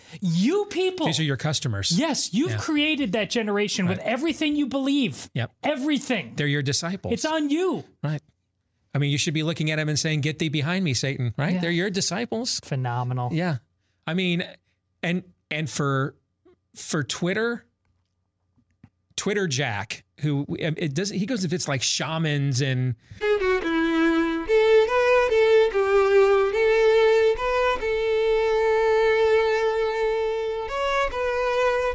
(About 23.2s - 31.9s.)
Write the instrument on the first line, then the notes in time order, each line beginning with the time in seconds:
violin
23.21 G#4
23.40 F#4
23.63 E4
24.47 A4
24.87 B4
25.29 A4
25.72 G4
26.52 A4
27.37 B4
27.80 A4
30.68 C#5
31.11 B4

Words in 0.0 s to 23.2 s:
You people. These are your customers. Yes, you've Yeah. created that generation with everything you believe. Yep. Everything. They're your disciples. It's on you. Right. I mean, you should be looking at him and saying, "Get thee behind me, Satan!" Right? Yeah. They're your disciples. Phenomenal. Yeah. I mean, and and for for Twitter, Twitter Jack, who um, it does he goes if it's like shamans and